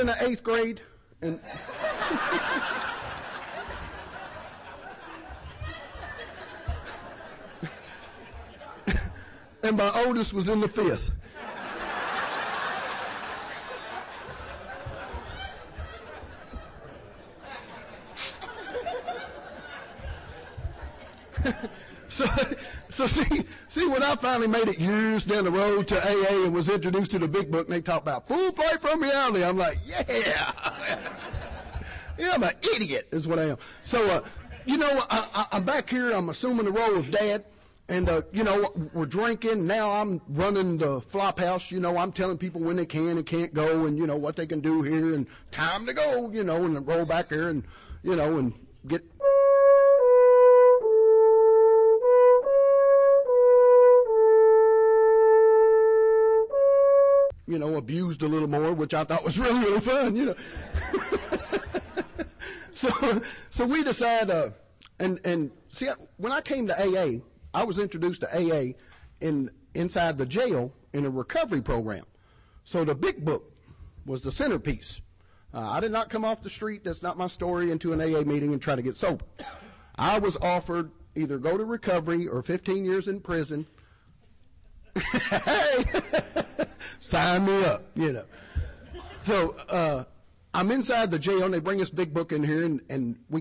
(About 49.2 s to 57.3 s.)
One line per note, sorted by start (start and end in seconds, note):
49.20 49.99 C#5
49.99 50.80 B4
50.81 52.01 A4
52.01 52.41 B4
52.43 53.24 C#5
53.25 54.05 B4
54.05 56.49 A4
56.50 57.30 C#5